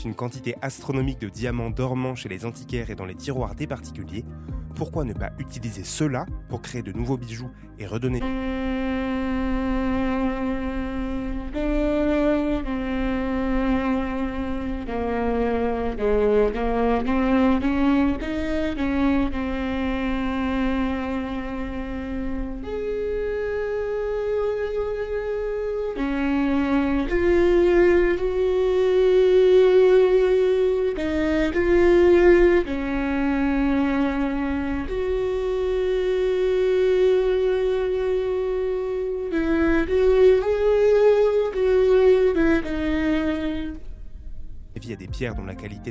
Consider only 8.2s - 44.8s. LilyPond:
\new Staff \with { instrumentName = "viola" } { \time 4/4 \tempo 4 = 54 c'2. d'4 | c'2 ais4 gis8 ais8 | c'8 cis'8 dis'8 cis'8 c'2~ | c'4 gis'2. |
cis'4 f'4 fis'2~ | fis'8 dis'8 f'4 cis'2 | fis'1 | e'8 fis'8 gis'4 fis'8. e'16 dis'4 | }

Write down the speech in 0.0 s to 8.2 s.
une quantité astronomique de diamants dormants chez les antiquaires et dans les tiroirs des particuliers, pourquoi ne pas utiliser cela pour créer de nouveaux bijoux et redonner